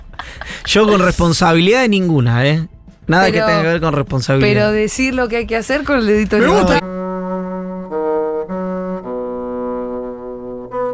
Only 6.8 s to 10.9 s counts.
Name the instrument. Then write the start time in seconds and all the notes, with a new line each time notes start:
bassoon
6.80 F#3
7.89 D#3
8.47 F#3
9.01 B2
10.70 B3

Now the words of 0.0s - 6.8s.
Yo con responsabilidad de ninguna, ¿eh? Nada Pero- que tenga que ver con responsabilidad. Pero decir lo que hay que hacer con el dedito Me gusta, levantado.